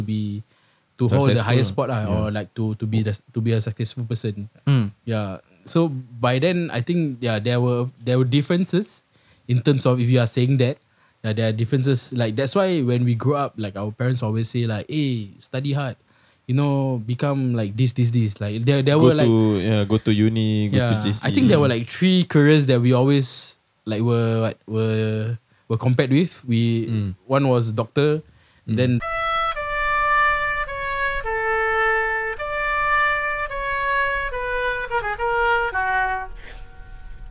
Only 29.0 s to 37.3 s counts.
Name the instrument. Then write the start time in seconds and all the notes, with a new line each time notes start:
oboe
29.00 E5
29.55 D5
30.67 C#5
31.24 A4
32.38 D5
33.49 C#5
34.31 B4
34.90 A#4
35.01 G#4
35.18 A#4
35.72 F#4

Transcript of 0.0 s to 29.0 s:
be to hold the Successful. highest spot lah, Yeah. or like to to be the, to be a successful person. Mm. Yeah. So by then I think yeah there were there were differences in terms of if you are saying that yeah there are differences like that's why when we grow up like our parents always say like hey study hard you know become like this this this like there there Go were like yeah, go to uni, go yeah to JC. I think there were like three careers that we always like were what, were were compared with we Mm. one was doctor then